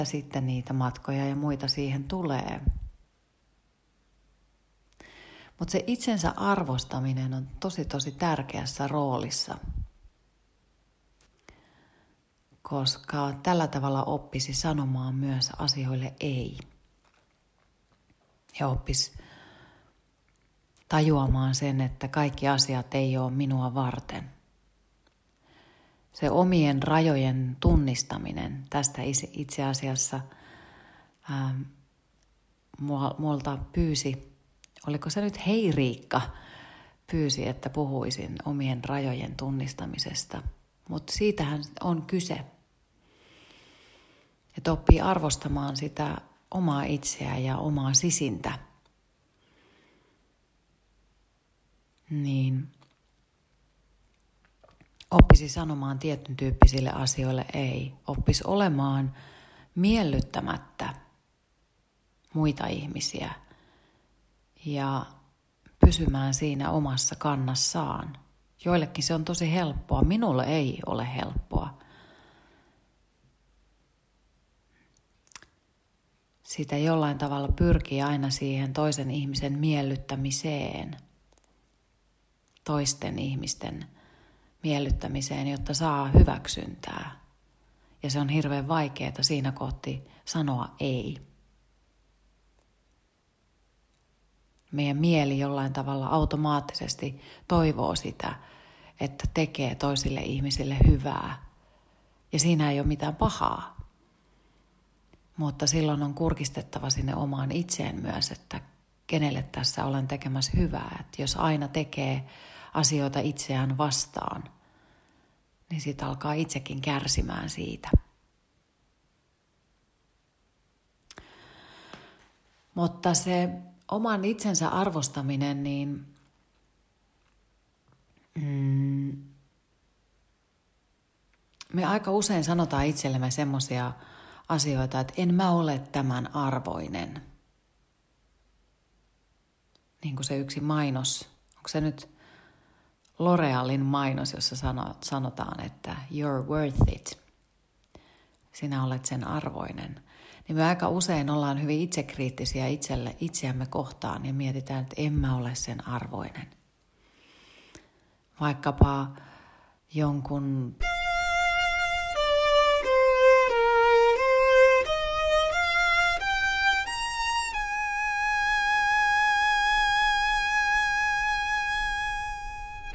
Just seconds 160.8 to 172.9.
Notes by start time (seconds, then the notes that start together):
160.82 F5
162.15 D5
162.84 C5
163.49 A#4
164.16 C5
164.85 D#5
165.52 F5
166.20 G5
166.86 A#5
167.53 G#5